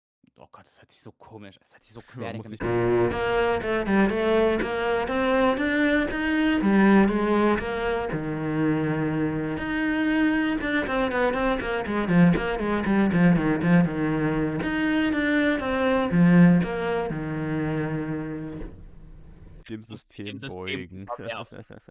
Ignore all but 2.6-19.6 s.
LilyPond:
\new Staff \with { instrumentName = "cello" } { \time 4/4 \tempo 4 = 120 ais,4 ais4 a8 g8 a4 | ais4 c'4 d'4 dis'4 | g4 gis4 ais4 dis4~ | dis2 dis'2 |
d'8 c'8 b8 c'8 ais8 gis8 f8 ais8 | gis8 g8 f8 dis8 f8 dis4. | dis'4 d'4 c'4 f4 | ais4 dis2. | }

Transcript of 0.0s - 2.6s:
oh Gott, das hört sich so komisch, das hört sich so Man querdenker muss sich